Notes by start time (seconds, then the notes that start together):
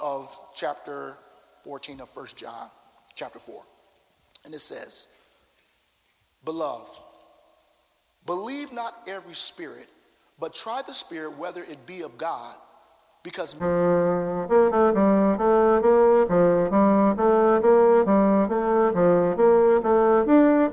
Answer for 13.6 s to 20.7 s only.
13.60 F3
14.48 A#3
14.70 A3
14.94 G3
15.37 A3
15.81 A#3
16.28 F3
16.70 G3
17.16 A3
17.61 A#3
18.05 G3
18.48 A3
18.94 F3
19.36 A#3
19.82 A3
20.25 D4